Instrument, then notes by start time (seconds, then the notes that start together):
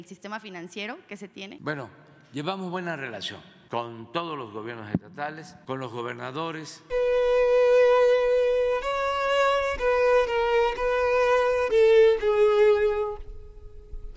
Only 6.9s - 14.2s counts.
violin
6.90 B4
8.82 C#5
9.79 B4
10.27 A#4
10.76 B4
11.69 A4
12.20 G#4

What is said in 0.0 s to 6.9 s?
sistema financiero que se tiene. Bueno, llevamos buena relación con todos los gobiernos estatales, con los gobernadores.